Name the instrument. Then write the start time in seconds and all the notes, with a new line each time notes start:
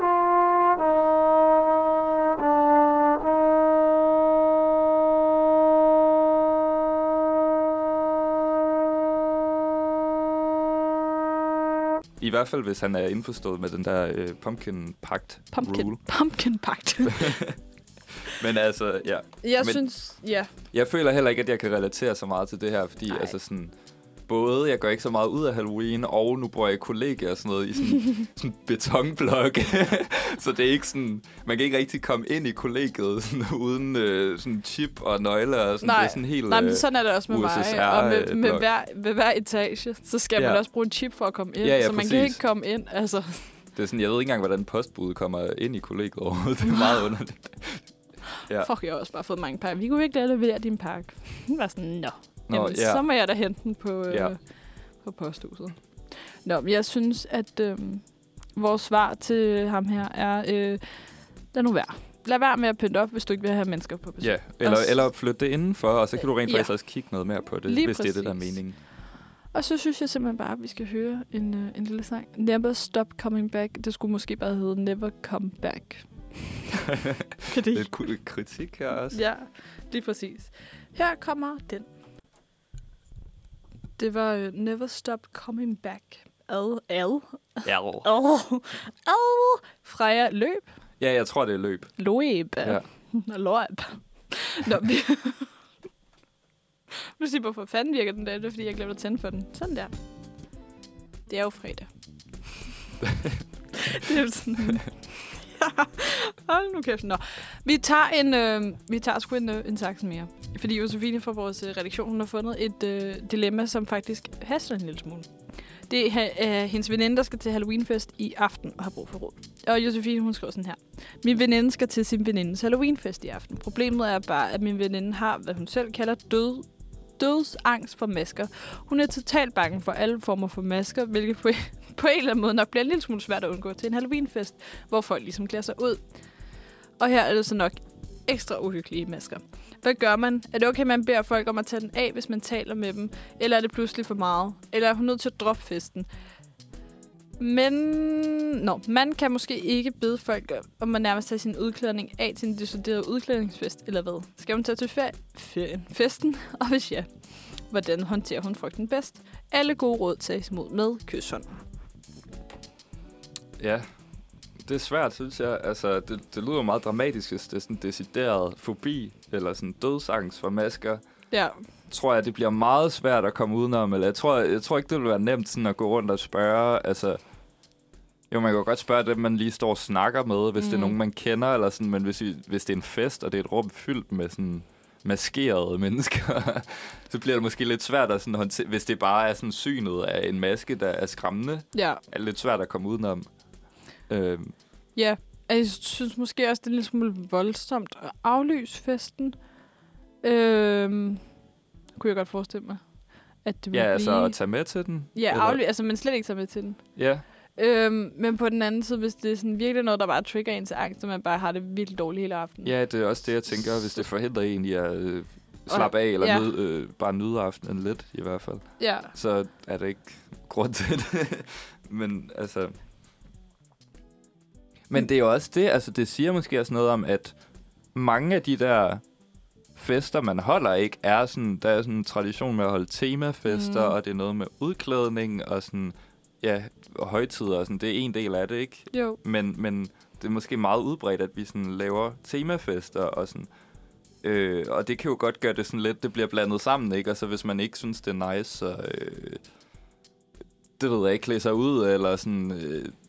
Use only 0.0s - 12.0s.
trombone
0.00 F4
0.77 D#4
2.39 D4
3.22 D#4